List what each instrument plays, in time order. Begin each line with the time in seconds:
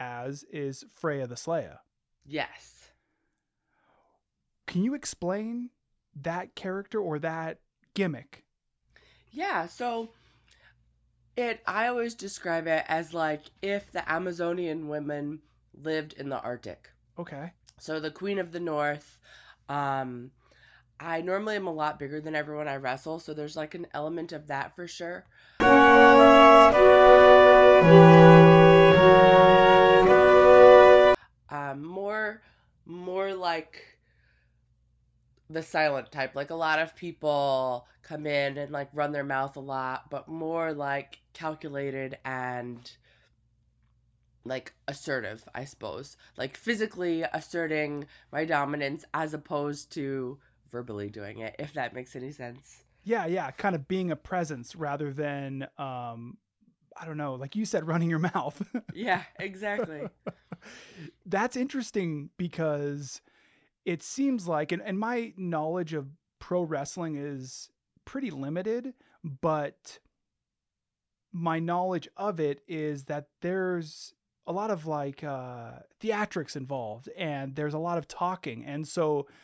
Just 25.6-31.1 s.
25.60 double bass A#3, saxophone C#4, violin C#5, clarinet F#5
26.17 clarinet E5
26.71 double bass B3, saxophone F#4, violin B4, clarinet D5
27.81 double bass E3, saxophone G4, clarinet C#5
28.94 double bass F#3, saxophone F#4, violin A#4
30.05 double bass B3, violin B4, clarinet D5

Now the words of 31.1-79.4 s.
Um more more like the silent type. Like a lot of people come in and like run their mouth a lot, but more like calculated and like assertive, I suppose. Like physically asserting my dominance as opposed to verbally doing it, if that makes any sense. Yeah, yeah, kind of being a presence rather than um I don't know, like you said running your mouth. yeah, exactly. That's interesting because it seems like and, and my knowledge of pro wrestling is pretty limited, but my knowledge of it is that there's a lot of like uh, theatrics involved and there's a lot of talking. And so